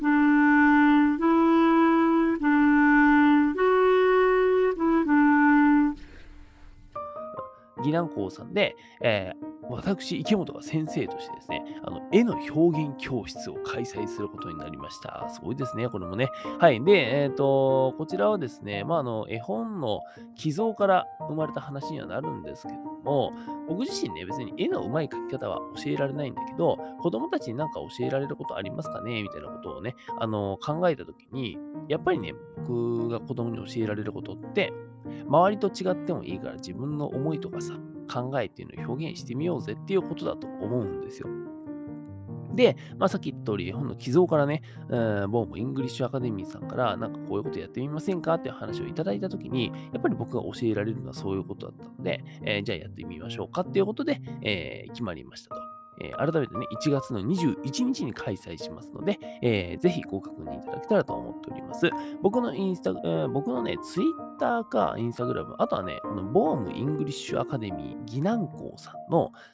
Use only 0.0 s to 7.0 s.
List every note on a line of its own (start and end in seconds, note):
0.00 1.18 D4
1.18 2.37 E4
2.40 3.54 D4
3.54 4.73 F#4
4.76 5.04 E4
5.04 5.94 D4